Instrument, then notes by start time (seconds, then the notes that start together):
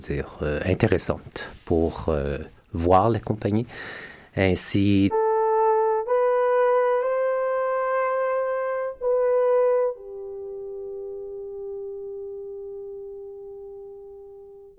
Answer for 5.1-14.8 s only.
horn
5.10 A4
6.06 B4
7.02 C5
9.00 B4
9.96 G4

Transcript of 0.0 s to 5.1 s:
dire, intéressante pour voir la compagnie, ainsi